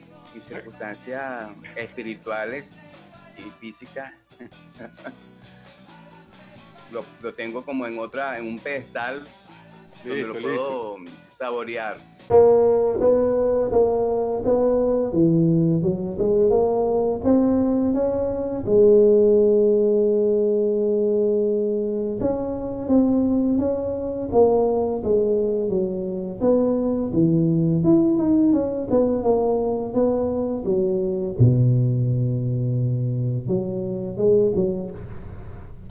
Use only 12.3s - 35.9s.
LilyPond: \new Staff \with { instrumentName = "tuba" } { \time 4/4 \tempo 4 = 85 ais4 b4 ais4 b4 | e4 fis8 gis8 ais4 c'4 | cis'4 gis2.~ | gis2 cis'4 c'4 |
cis'4 ais4 gis4 fis4 | b4 e4 e'8 dis'8 cis'8 b8 | ais4 b4 fis4 b,4~ | b,2 fis4 gis8 fis8 | }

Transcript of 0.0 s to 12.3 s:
mis circunstancias espirituales y físicas lo, tengo como en otra, en un pedestal donde lo puedo saborear.